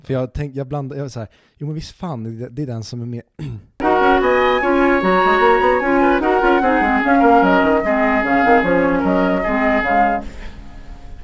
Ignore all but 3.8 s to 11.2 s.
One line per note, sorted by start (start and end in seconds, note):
3.80 3.99 D#4
3.80 4.61 F#4
3.80 4.20 A#4
3.80 4.21 F#5
3.99 4.20 C#4
4.20 4.60 B3
4.20 4.61 D#5
4.20 5.02 G#5
4.61 5.02 C#4
4.61 5.00 F4
4.61 6.01 C#5
5.00 5.22 F#3
5.00 5.81 F#4
5.00 5.79 A#5
5.24 5.39 G#3
5.39 5.59 A#3
5.60 5.80 B3
5.79 6.19 C#4
5.79 6.21 F4
5.79 6.19 G#5
6.01 6.21 B4
6.19 6.39 D#4
6.19 6.40 F#4
6.19 6.61 A#4
6.19 7.00 F#5
6.40 6.61 C#4
6.40 6.60 F4
6.61 6.80 C4
6.61 6.83 D#4
6.61 7.19 G#4
6.80 7.00 G#3
6.80 7.01 C4
7.01 7.82 C#4
7.01 7.22 C#4
7.01 7.44 F5
7.19 7.41 A#3
7.19 7.79 A#4
7.41 7.61 F#3
7.41 8.24 D#5
7.62 7.82 D#3
7.83 8.23 G#3
7.83 8.22 C4
7.83 8.99 G#4
8.22 8.43 C#3
8.22 8.42 C#4
8.22 8.62 F5
8.42 8.62 D#3
8.42 8.63 C4
8.62 9.02 F3
8.62 9.43 C#4
8.62 9.02 C#5
8.99 9.44 F#3
8.99 9.39 A#4
8.99 9.83 D#5
9.43 9.81 G#3
9.43 9.83 C4
9.43 10.24 G#4
9.81 10.22 C#3
9.81 10.24 G#3
9.81 10.23 F5